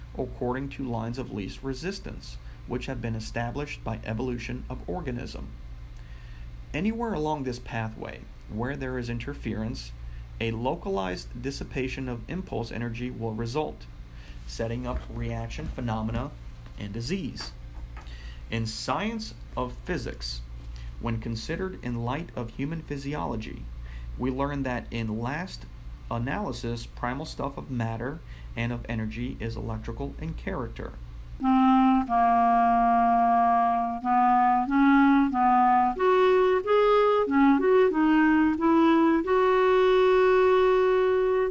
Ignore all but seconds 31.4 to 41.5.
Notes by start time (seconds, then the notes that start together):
31.40 C4
32.07 A#3
34.01 B3
34.66 C#4
35.30 B3
35.96 F#4
36.64 G#4
37.26 C#4
37.59 F#4
37.90 D#4
38.58 E4
39.24 F#4